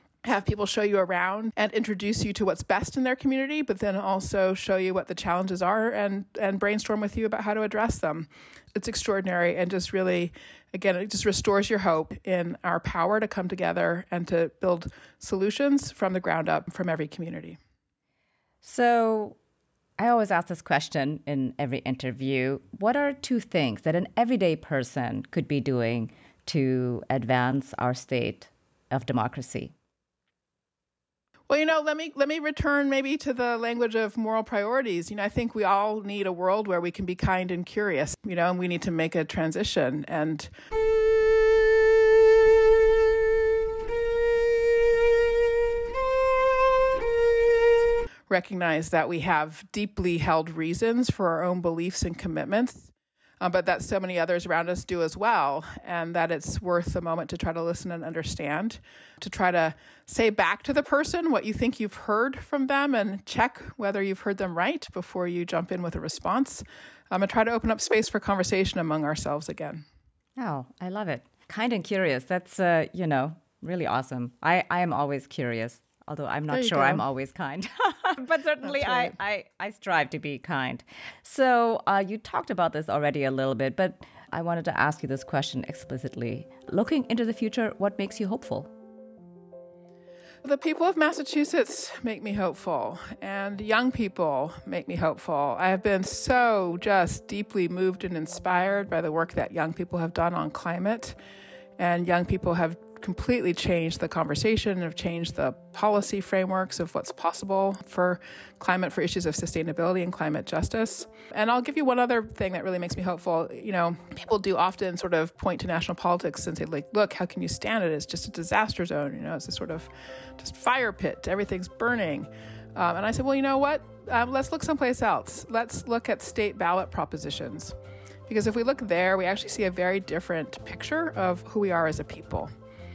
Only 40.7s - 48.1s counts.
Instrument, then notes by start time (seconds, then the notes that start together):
viola
40.71 A4
43.88 A#4
45.93 C5
47.00 A#4